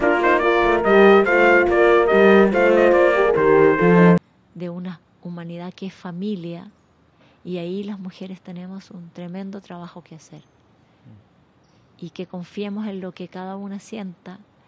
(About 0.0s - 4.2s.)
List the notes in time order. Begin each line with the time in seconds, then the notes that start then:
0.00 A#3 D4 F4 A#4
0.22 D#4 C5
0.39 F4 A#4 D5
0.63 A3
0.84 G3 G4 D#5
1.24 A3 F4 C5 F5
1.68 A#3 A#4 D5
2.06 G4 D#5
2.12 G3
2.51 A3 F4 C5 F5
2.75 D#5
2.92 A#3 D5
3.14 G4 A#4
3.24 G#4
3.36 D#3 G4 C5
3.76 F3 F4 A4
3.96 D#4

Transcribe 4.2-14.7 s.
de una humanidad que es familia. Y ahí las mujeres tenemos un tremendo trabajo que hacer y que confiemos en lo que cada una sienta